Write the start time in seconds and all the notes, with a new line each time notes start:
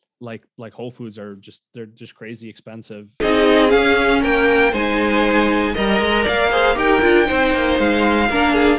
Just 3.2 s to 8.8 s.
3.20 C4 D#4 G#4 D#5
3.67 C#4 F5
4.20 A#3 A#4 G5
4.71 G#3 D#4 C5 G#5
5.73 G3 A#4 D#5 A#5
6.00 G#3
6.23 A#3 D5 F5
6.51 G#4 C5
6.75 D#4 G4 A#4 G5
7.01 D4 F4
7.25 C4 D#4 C5
7.54 A#3
7.78 G#3 F5
8.29 A#3 D4 A#4
8.53 G#4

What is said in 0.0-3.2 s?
like like whole foods are just they're just crazy expensive.